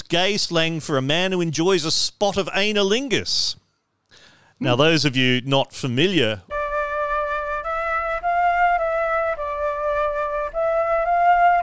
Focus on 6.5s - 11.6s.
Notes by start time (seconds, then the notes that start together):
6.50 D5
7.63 E5
8.22 F5
8.78 E5
9.36 D5
10.53 E5
11.05 F5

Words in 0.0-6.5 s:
gay slang for a man who enjoys a spot of analingus. Now, those of you not familiar